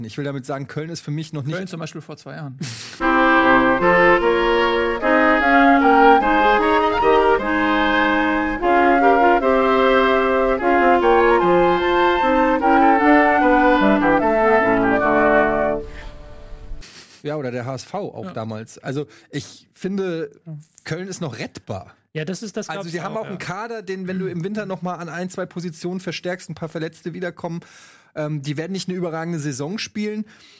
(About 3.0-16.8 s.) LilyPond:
<<
  \new Staff \with { instrumentName = "flute" } { \time 4/4 \tempo 4 = 150 c''2. cis''4~ | cis''4 dis''4 f''4 g''4 | gis''4 ais''2 gis''4~ | gis''2 f''2 |
e''2. f''4 | g''8 gis''16 ais''16 gis''4 a''2 | g''4 fis''2 e''8 fis''16 g''16 | e''4.~ e''16 d''2~ d''16 | }
  \new Staff \with { instrumentName = "oboe" } { \time 4/4 g'2 a'4 ais'4~ | ais'4 gis'2 ais'4 | c''4 cis''8 dis''16 f''16 dis''8 ais'8 c''4~ | c''2 gis'4 ais'4 |
c''2. gis'4 | cis''4 c''2. | ais'8 a'4. b'4. g'8 | a'4. g'8 fis'2 | }
  \new Staff \with { instrumentName = "clarinet" } { \time 4/4 e'2 f'2~ | f'4 dis'4 cis'2 | dis'8 gis'4. g'4 dis'4~ | dis'2 f'4 g'8 f'8 |
g'2. f'4~ | f'2. dis'4 | e'4 d'2.~ | d'8 b8 cis'4 a2 | }
  \new Staff \with { instrumentName = "bassoon" } { \time 4/4 c'4 c4 f4 ais4~ | ais4 c'4 cis'4 ais4 | gis4 dis'4 dis4 gis4~ | gis2 cis'2 |
c'2. cis'8 c'8 | ais4 f4 f'4 c'4 | cis'4 d'4 b4 g8 e8 | a4 a,4 d2 | }
>>